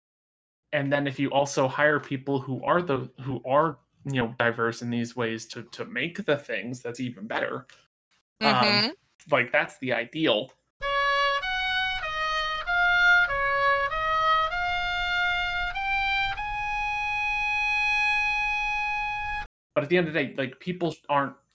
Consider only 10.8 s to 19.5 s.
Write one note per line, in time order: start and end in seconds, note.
10.81 11.41 C#5
11.41 12.02 F#5
12.02 12.64 D#5
12.66 13.27 F5
13.27 13.89 C#5
13.89 14.50 D#5
14.50 15.73 F5
15.73 16.35 G5
16.36 19.45 G#5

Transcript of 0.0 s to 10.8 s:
and then if you also hire people who are the who are you know diverse in these ways to to make the things that's even better um, Mhm. Like that's the ideal